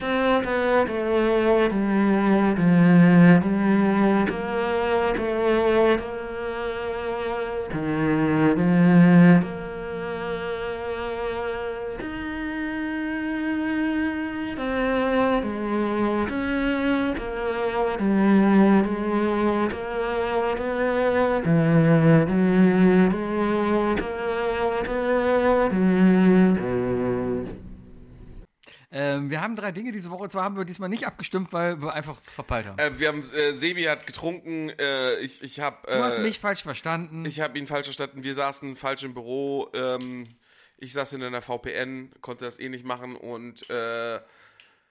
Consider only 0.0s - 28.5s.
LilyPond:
\new Staff \with { instrumentName = "cello" } { \time 4/4 \tempo 4 = 70 c'8 b8 a4 g4 f4 | g4 ais4 a4 ais4~ | ais4 dis4 f4 ais4~ | ais2 dis'2~ |
dis'4 c'4 gis4 cis'4 | ais4 g4 gis4 ais4 | b4 e4 fis4 gis4 | ais4 b4 fis4 b,4 | }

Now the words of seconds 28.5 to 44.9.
Ähm, wir haben drei Dinge diese Woche. Zwar haben wir diesmal nicht abgestimmt, weil wir einfach verpeilt haben. äh, wir haben, äh, Sebi hat getrunken, äh, ich, ich habe du hast äh, mich falsch verstanden. Ich habe ihn falsch verstanden. Wir saßen falsch im Büro. Ähm, ich saß in einer VPN, konnte das eh nicht machen und äh,